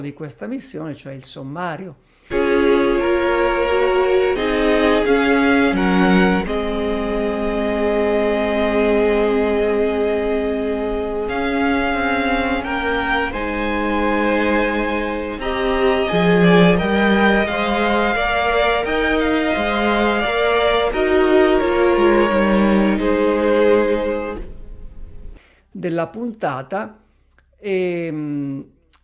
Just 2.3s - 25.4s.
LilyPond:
<<
  \new Staff \with { instrumentName = "violin" } { \time 4/4 \tempo 4 = 87 cis''2. dis''4 | f''4 fis''4 dis''2~ | dis''1~ | dis''4 f''2 g''4 |
gis''2. ais''4 | gis''4 g''4 f''2 | g''8 f''2~ f''8 dis''4 | cis''2 c''2 | }
  \new Staff \with { instrumentName = "violin" } { \time 4/4 gis'4 ais'2 gis'4~ | gis'4 ais'4 gis'2~ | gis'1~ | gis'2. ais'4 |
c''2. dis''4~ | dis''8 d''8 dis''2 d''4 | dis''2 d''4 ais'4~ | ais'2 gis'2 | }
  \new Staff \with { instrumentName = "viola" } { \time 4/4 f'2 fis'4 dis'4 | cis'2 c'2~ | c'1~ | c'4 cis'2. |
dis'2. g'4 | gis'4 ais'4 c''4 ais'4~ | ais'4 c''4 ais'4 fis'4 | f'4 dis'2. | }
  \new Staff \with { instrumentName = "cello" } { \time 4/4 cis'4 ais2 c'4 | cis'4 fis4 gis2~ | gis1~ | gis4 cis'4 c'4 ais4 |
gis2. c'4 | f4 g4 gis4 ais4 | dis'4 gis4 ais4 dis'4 | ais8 gis8 g4 gis2 | }
>>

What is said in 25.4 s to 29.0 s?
della puntata e mm,